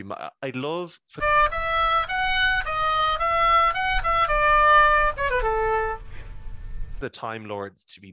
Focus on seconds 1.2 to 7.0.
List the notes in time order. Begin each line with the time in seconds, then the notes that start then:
1.20 D5
1.51 E5
2.08 F#5
2.65 D#5
3.19 E5
3.73 F#5
4.03 E5
4.28 D5
5.17 C#5
5.30 B4
5.42 A4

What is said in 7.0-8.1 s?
the Time Lords to be